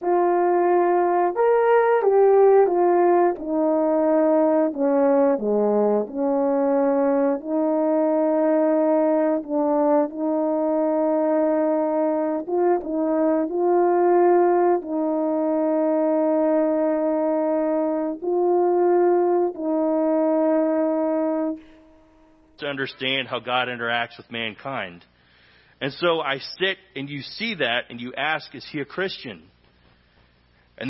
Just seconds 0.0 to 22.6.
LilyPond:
\new Staff \with { instrumentName = "horn" } { \time 4/4 \tempo 4 = 89 f'2 ais'4 g'4 | f'4 dis'2 cis'4 | gis4 cis'2 dis'4~ | dis'2 d'4 dis'4~ |
dis'2~ dis'8 f'8 dis'4 | f'2 dis'2~ | dis'2. f'4~ | f'4 dis'2. | }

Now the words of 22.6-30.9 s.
to understand how God interacts with mankind. And so I sit and you see that and you ask, is he a Christian? And